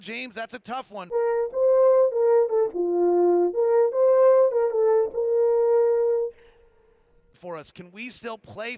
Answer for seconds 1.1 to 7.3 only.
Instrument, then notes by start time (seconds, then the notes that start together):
horn
1.10 A#4
1.53 C5
2.11 A#4
2.49 A4
2.74 F4
3.53 A#4
3.92 C5
4.51 A#4
4.70 A4
5.13 A#4